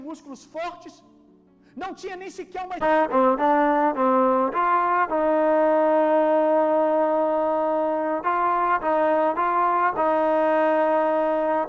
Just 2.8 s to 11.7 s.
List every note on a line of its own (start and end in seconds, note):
2.80 3.09 D#4
3.11 3.38 C4
3.38 3.95 D4
3.95 4.52 C4
4.52 5.09 F4
5.09 8.23 D#4
8.23 8.80 F4
8.81 9.36 D#4
9.36 9.93 F4
9.96 11.68 D#4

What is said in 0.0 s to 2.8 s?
músculos fortes, não tinha nem sequer uma